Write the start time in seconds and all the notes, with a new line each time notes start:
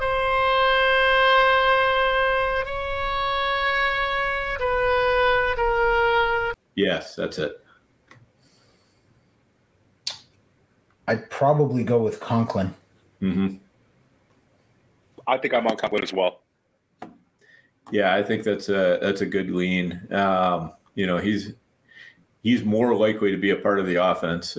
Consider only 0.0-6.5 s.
0.00 C5
2.65 C#5
4.59 B4
5.57 A#4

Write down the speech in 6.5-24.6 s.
Yes, that's it. I'd probably go with Conklin. Mm-hmm. I think I'm on Conklin as well. Yeah, I think that's a that's a good lean. Um, you know, he's he's more likely to be a part of the offense.